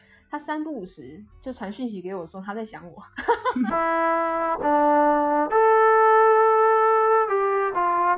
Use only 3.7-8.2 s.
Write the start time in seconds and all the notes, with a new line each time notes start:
3.70 E4
4.62 D4
5.50 A4
7.28 G4
7.74 F4